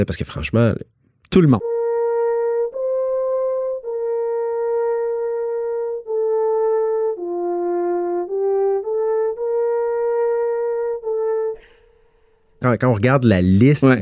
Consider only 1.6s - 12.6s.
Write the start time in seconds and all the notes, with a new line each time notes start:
1.60 A#4
2.73 C5
3.83 A#4
6.05 A4
7.17 F4
8.27 G4
8.83 A4
9.36 A#4
11.02 A4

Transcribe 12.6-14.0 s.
quand, quand on regarde la liste Ouais.